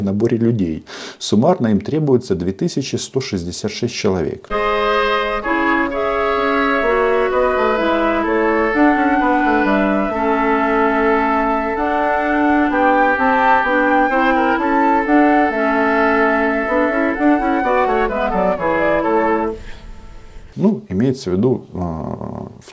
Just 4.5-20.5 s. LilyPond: <<
  \new Staff \with { instrumentName = "flute" } { \time 4/4 \tempo 4 = 128 dis''2 cis''4 e''4~ | e''2 dis''4 e''4 | cis''4 fis''2 e''4~ | e''2.~ e''8 fis''8~ |
fis''4. g''4 a''4 g''8~ | g''4. a''4 fis''4 e''8~ | e''2. fis''4~ | fis''4 e''8 d''8 cis''8 d''8 cis''4 | }
  \new Staff \with { instrumentName = "oboe" } { \time 4/4 c''2 gis'4 cis''4~ | cis''2 b'2 | a'2 b'2 | a'1~ |
a'4. g'2~ g'8~ | g'8 c''8 ais'8 a'2~ a'8~ | a'1 | d''8 cis''8 b'8 a'8 gis'4 a'4 | }
  \new Staff \with { instrumentName = "clarinet" } { \time 4/4 gis'2 e'4 gis'4~ | gis'4 fis'2 e'4~ | e'4 d'2. | cis'2.~ cis'8 d'8~ |
d'2~ d'8 c'4 d'8~ | d'8 e'2 d'4 cis'8~ | cis'2 d'8 e'8 d'8 e'8 | fis'4 b4 e'2 | }
  \new Staff \with { instrumentName = "bassoon" } { \time 4/4 gis2 cis2 | cis'4 ais4 b8 a8 gis4 | a4 d'8 cis'8 b8 a8 g4 | a2.~ a8 d'8~ |
d'4. b4 c'4 b8~ | b8 c'4 cis'4 d'4 a8~ | a2 b8 cis'8 d'8 cis'8 | b8 a8 gis8 fis8 e4 a4 | }
>>